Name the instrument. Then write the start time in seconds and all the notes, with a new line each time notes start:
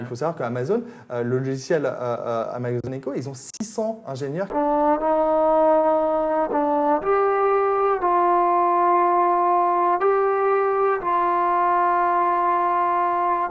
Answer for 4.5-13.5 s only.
trombone
4.50 D4
5.00 D#4
6.51 D4
7.02 G4
8.00 F4
10.00 G4
11.00 F4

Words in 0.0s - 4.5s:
Il faut savoir qu'Amazon, euh, le logiciel euh, euh, Amazon Echo, ils ont 600 ingénieurs